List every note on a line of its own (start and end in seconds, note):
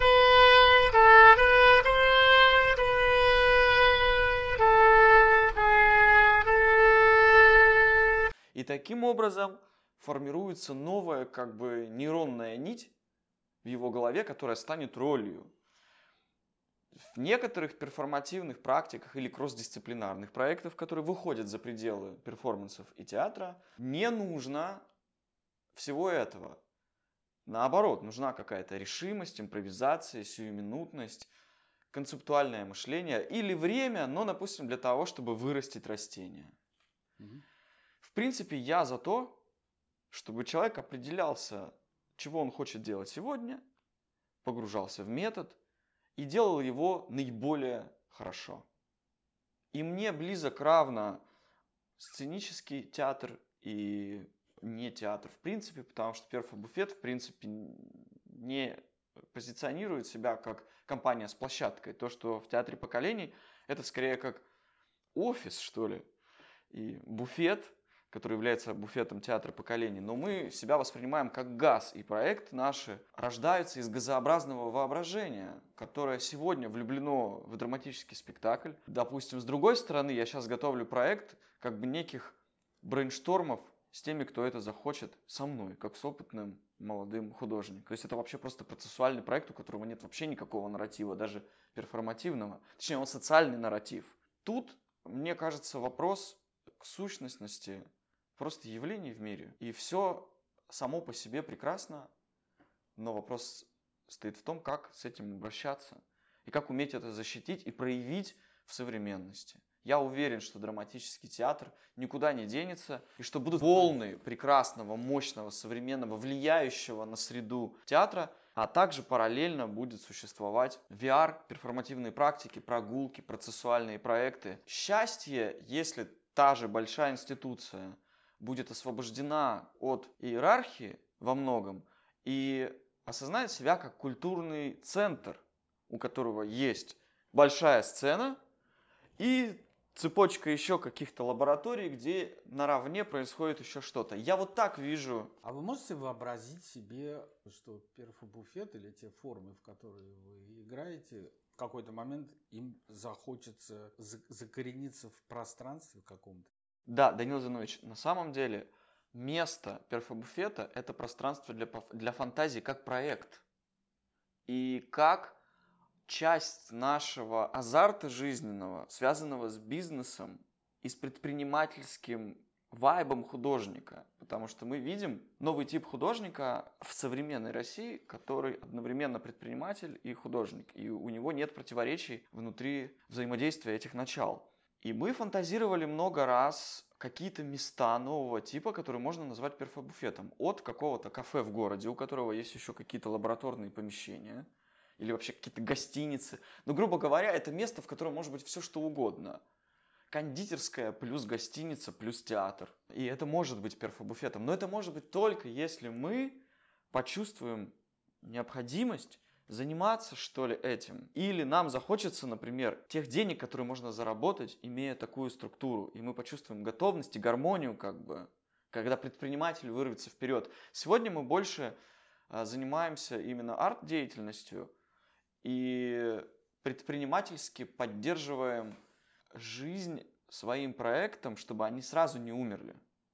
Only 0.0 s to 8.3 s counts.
0.00 0.92 B4
0.92 1.36 A4
1.36 1.83 B4
1.84 2.77 C5
2.77 4.59 B4
4.59 5.51 A4
5.56 6.45 G#4
6.45 8.30 A4